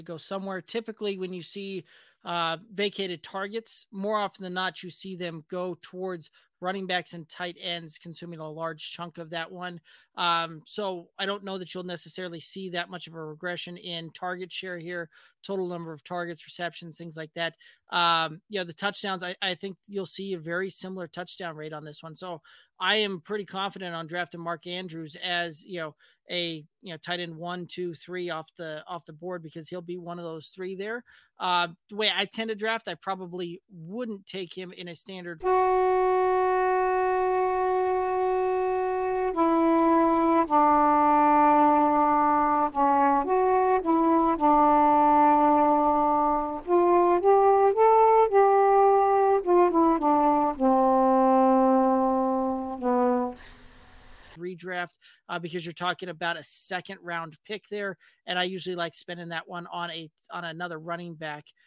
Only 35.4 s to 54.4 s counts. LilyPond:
\new Staff \with { instrumentName = "saxophone" } { \time 4/4 \tempo 4 = 107 fis'1~ | fis'2. e'4~ | e'4 d'2.~ | d'4 cis'4 fis'4 e'4 |
d'1 | f'4 g'4 a'4 g'4~ | g'4 f'8 e'8 d'4 c'4~ | c'2. b4 | }